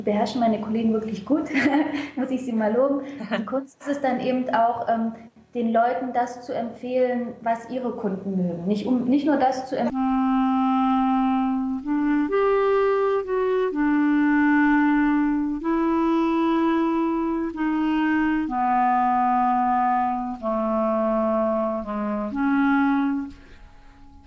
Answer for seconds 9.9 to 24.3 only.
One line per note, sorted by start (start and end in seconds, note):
9.90 11.80 C4
11.83 12.29 D4
12.29 13.24 G4
13.24 13.71 F#4
13.71 15.61 D4
15.61 17.51 E4
17.54 18.47 D#4
18.47 20.38 B3
20.40 21.83 A3
21.83 22.31 G#3
22.31 23.26 C#4